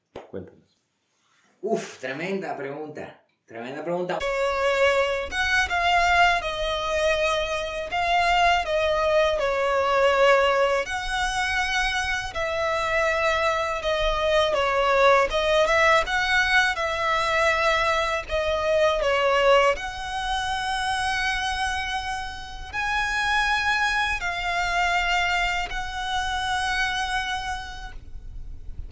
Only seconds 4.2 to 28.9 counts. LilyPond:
\new Staff \with { instrumentName = "violin" } { \time 4/4 \tempo 4 = 81 cis''4. fis''8 f''4 dis''4~ | dis''4 f''4 dis''4 cis''4~ | cis''4 fis''2 e''4~ | e''4 dis''4 cis''4 dis''8 e''8 |
fis''4 e''2 dis''4 | cis''4 fis''2.~ | fis''4 gis''2 f''4~ | f''4 fis''2. | }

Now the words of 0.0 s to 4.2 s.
cuéntanos. Uf, tremenda pregunta. Tremenda pregunta.